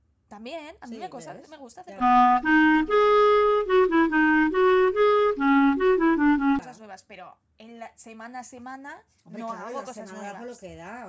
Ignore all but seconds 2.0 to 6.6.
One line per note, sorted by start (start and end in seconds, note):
2.00 2.41 B3
2.42 2.84 D#4
2.87 3.66 G#4
3.66 3.87 F#4
3.88 4.08 E4
4.08 4.50 D#4
4.50 4.92 F#4
4.92 5.34 G#4
5.36 5.77 C#4
5.77 5.97 F#4
5.97 6.16 E4
6.16 6.37 D4
6.37 6.58 C#4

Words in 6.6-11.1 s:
cosas nuevas, pero en la semana a semana Hombre, no claro, hago cosas nuevas. con lo que da.